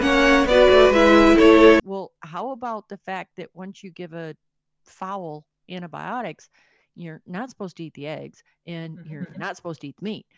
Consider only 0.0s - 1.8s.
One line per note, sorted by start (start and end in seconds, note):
0.00 0.45 A#3
0.00 0.45 C#4
0.00 0.48 C#5
0.00 0.46 F#5
0.45 0.67 B3
0.45 0.94 F#4
0.45 1.35 B4
0.45 0.92 D5
0.70 0.89 A3
0.89 1.34 G#3
0.89 1.80 E4
0.89 1.37 E5
1.35 1.80 A3
1.35 1.80 A4
1.35 1.80 C#5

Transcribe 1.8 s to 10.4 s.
Well, how about the fact that once you give a fowl antibiotics, you're not supposed to eat the eggs and you're Mhm. not supposed to eat the meat.